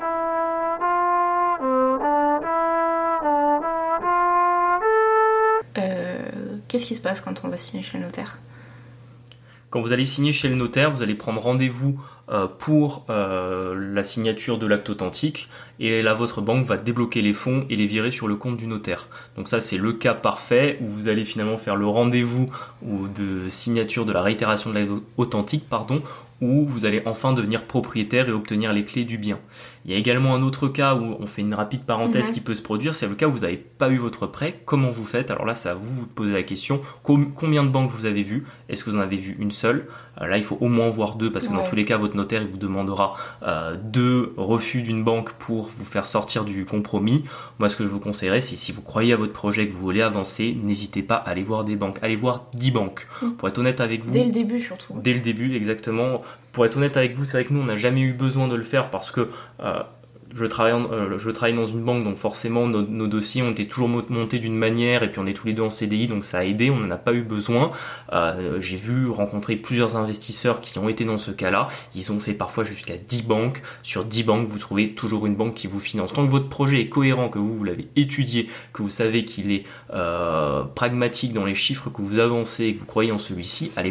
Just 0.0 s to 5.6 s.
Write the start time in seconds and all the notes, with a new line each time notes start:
0.00 E4
0.80 F4
1.59 C4
2.01 D4
2.41 E4
3.21 D4
3.61 E4
4.01 F4
4.81 A4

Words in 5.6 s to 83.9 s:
Euh, qu'est-ce qui se passe quand on va signer chez le notaire? Quand vous allez signer chez le notaire, vous allez prendre rendez-vous pour la signature de l'acte authentique et là votre banque va débloquer les fonds et les virer sur le compte du notaire. Donc ça c'est le cas parfait où vous allez finalement faire le rendez-vous ou de signature de la réitération de l'acte authentique pardon où vous allez enfin devenir propriétaire et obtenir les clés du bien. Il y a également un autre cas où on fait une rapide parenthèse Mhm. qui peut se produire, c'est le cas où vous n'avez pas eu votre prêt. Comment vous faites? Alors là, c'est à vous vous de poser la question. Com- combien de banques vous avez vu Est-ce que vous en avez vu une seule? Là, il faut au moins voir deux parce que dans tous les cas, votre notaire il vous demandera euh, deux refus d'une banque pour vous faire sortir du compromis. Moi, ce que je vous conseillerais, c'est si vous croyez à votre projet, que vous voulez avancer, n'hésitez pas à aller voir des banques. Allez voir 10 banques. Mhm. Pour être honnête avec vous, Dès le début surtout. Dès le début, exactement. Pour être honnête avec vous, c'est vrai que nous, on n'a jamais eu besoin de le faire parce que euh, je, travaille en- euh, je travaille dans une banque, donc forcément, nos, dossiers ont été toujours mo- montés d'une manière et puis on est tous les deux en CDI, donc ça a aidé, on n'en a pas eu besoin. Euh, J'ai vu rencontrer plusieurs investisseurs qui ont été dans ce cas-là. Ils ont fait parfois jusqu'à 10 banques. Sur 10 banques, vous trouvez toujours une banque qui vous finance. Tant que votre projet est cohérent, que vous, vous l'avez étudié, que vous savez qu'il est euh, pragmatique dans les chiffres que vous avancez et que vous croyez en celui-ci, allez